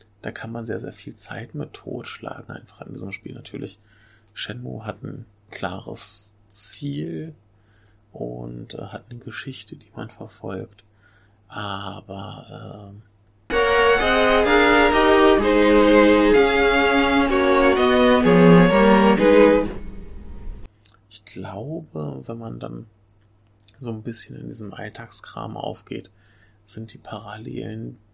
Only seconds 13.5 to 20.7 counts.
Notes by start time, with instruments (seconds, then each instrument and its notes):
13.50 cello A#3, viola A#4, violin C#5 F#5
13.98 cello C4, viola G#4, violin D#5
14.44 cello D4, violin A#4 F5
14.91 cello D#4, viola G4, violin D#5
15.37 cello G#3, viola D#4, violin G#4 C5
16.32 viola C#4, cello C#4, violin F5
17.29 cello A#3, violin F#4 C#5
17.76 cello B3, viola B3, violin D#5
18.22 cello F3, violin G#4 C#5
18.69 cello G3, viola A#3, violin A#4
19.17 cello G#3, viola D#4, violin G#4 B4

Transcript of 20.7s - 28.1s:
ich glaube, wenn man dann so ein bisschen in diesem Alltagskram aufgeht, sind die Parallelen